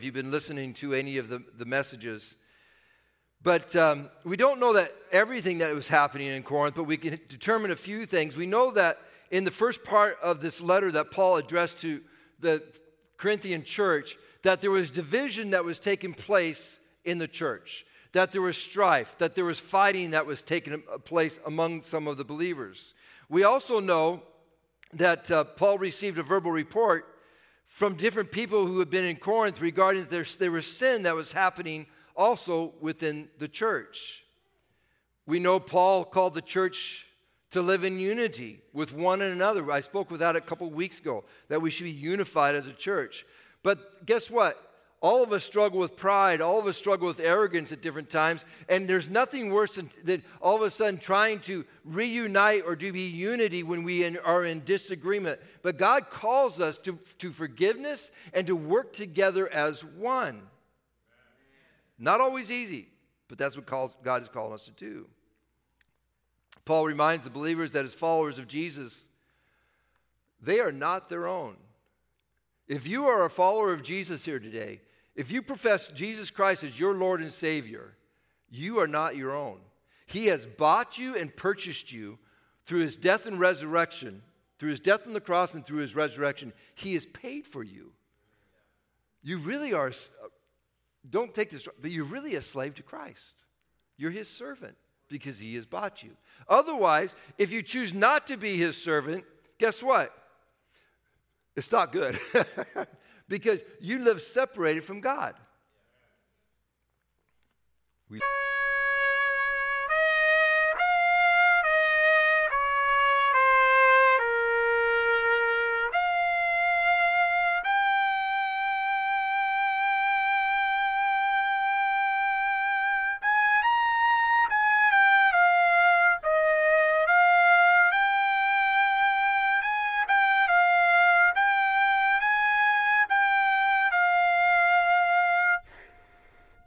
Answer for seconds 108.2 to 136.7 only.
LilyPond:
\new Staff \with { instrumentName = "trumpet" } { \time 4/4 \tempo 4 = 70 cis''2 dis''4 f''4 | dis''4 cis''4 c''4 ais'4~ | ais'4 f''2 g''4~ | g''1~ |
g''4. gis''8 ais''4 gis''8 g''8 | f''4 dis''4 f''4 g''4~ | g''4 gis''8 g''8 f''4 g''4 | gis''4 g''4 f''2 | }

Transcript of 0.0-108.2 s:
you've been listening to any of the, the messages. But um, we don't know that everything that was happening in Corinth, but we can determine a few things. We know that in the first part of this letter that Paul addressed to the Corinthian church, that there was division that was taking place in the church, that there was strife, that there was fighting that was taking place among some of the believers. We also know that uh, Paul received a verbal report from different people who had been in Corinth regarding that there, was sin that was happening also within the church. We know Paul called the church to live in unity with one another. I spoke with that a couple weeks ago, that we should be unified as a church. But guess what? All of us struggle with pride. All of us struggle with arrogance at different times. And there's nothing worse than, than all of a sudden trying to reunite or to be unity when we in, are in disagreement. But God calls us to, to forgiveness and to work together as one. Not always easy, but that's what calls, God is calling us to do. Paul reminds the believers that as followers of Jesus, they are not their own. If you are a follower of Jesus here today, if you profess Jesus Christ as your Lord and Savior, you are not your own. He has bought you and purchased you through his death and resurrection, through his death on the cross and through his resurrection. He has paid for you. You really are, uh, don't take this, but you're really a slave to Christ. You're his servant because he has bought you. Otherwise, if you choose not to be his servant, guess what? It's not good because you live separated from God. We